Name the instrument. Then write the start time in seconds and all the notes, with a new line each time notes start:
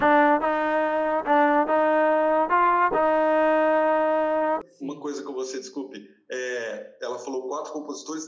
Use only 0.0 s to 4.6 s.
trombone
0.00 D4
0.40 D#4
1.25 D4
1.67 D#4
2.49 F4
2.93 D#4